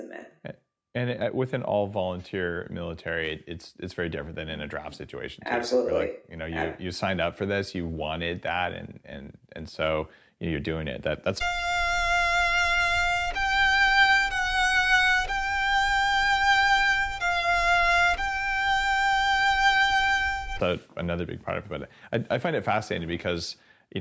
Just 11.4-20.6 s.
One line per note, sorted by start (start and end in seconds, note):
11.40 13.33 F5
13.34 14.30 G5
14.30 15.27 F#5
15.28 17.19 G5
17.19 18.16 F5
18.17 20.58 G5